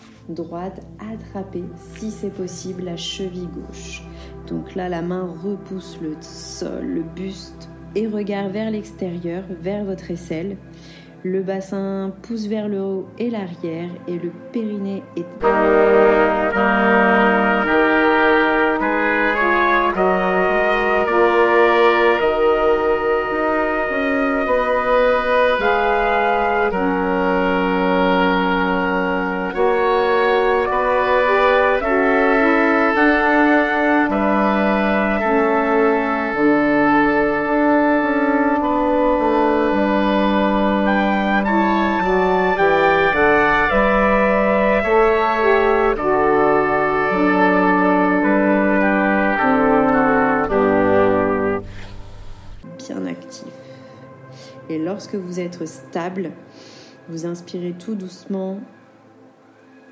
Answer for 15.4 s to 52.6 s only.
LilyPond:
<<
  \new Staff \with { instrumentName = "trumpet" } { \time 4/4 \tempo 4 = 53 dis'4 ais'2 b'8 cis''8 | dis''4 d''4 dis''2~ | dis''4 f''4 fis''2~ | fis''4. d''4 e''4 fis''8~ |
fis''8 e''2 fis''4.~ | fis''2~ fis''8 g''8 a''4 | g''8 fis''8 e''2 d''4~ | d''4 b'4 a'4 g'4 | }
  \new Staff \with { instrumentName = "oboe" } { \time 4/4 ais4 dis'4 g'4 gis'4 | ais'1 | b'2 ais'2~ | ais'8 cis''4 b'4 a'4.~ |
a'8 b'4 a'2~ a'8~ | a'8 b'2~ b'8 cis''8 d''8~ | d''2 cis''4 a'4~ | a'4. g'4 fis'8 d'4 | }
  \new Staff \with { instrumentName = "saxophone" } { \time 4/4 g4 ais4 dis'4. f'8 | fis'4 f'4 fis'2~ | fis'4 gis'4 cis'2~ | cis'8 fis'4. g'8 fis'8 e'8 d'8~ |
d'4. cis'4 d'4.~ | d'2. e'8 fis'8 | g'8 a'8 b'4 a'8 g'8 fis'4 | d'2 c'4 b4 | }
  \new Staff \with { instrumentName = "bassoon" } { \time 4/4 dis4 g4 dis4 gis4 | fis8 gis8 ais4 dis4 dis'8 cis'8 | b4 gis4 fis2~ | fis8 ais4 b4 cis'4 d'8~ |
d'8 g4 a4 d4 d'8 | cis'8 b8 a8 g2 fis8 | e8 d8 g4 a4 d4 | fis4 g4 d4 g,4 | }
>>